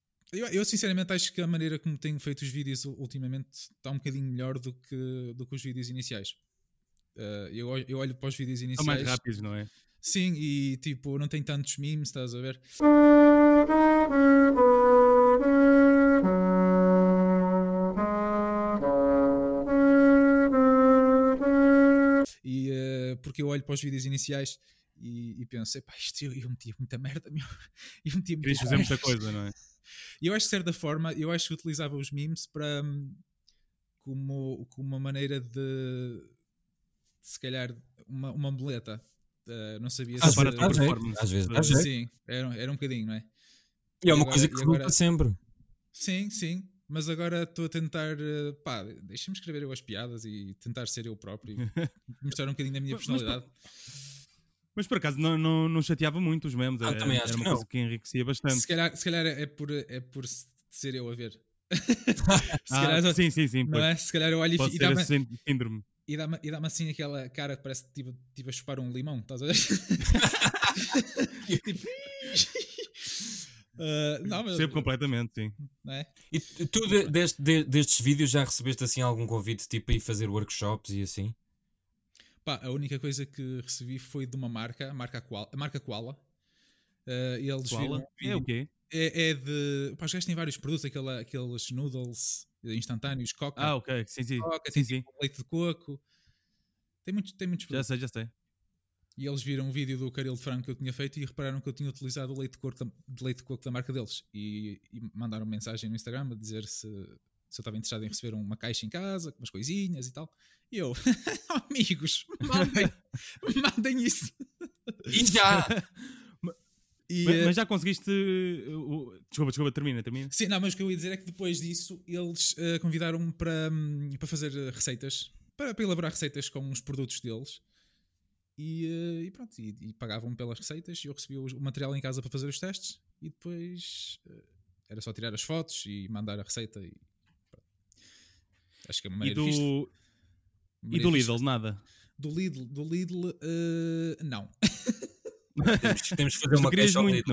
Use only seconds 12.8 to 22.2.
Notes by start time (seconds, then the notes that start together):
12.80 D4
13.67 D#4
14.09 C#4
14.55 B3
15.38 C#4
16.22 F#3
17.95 G#3
18.79 C#3
19.65 C#4
20.50 C4
21.39 C#4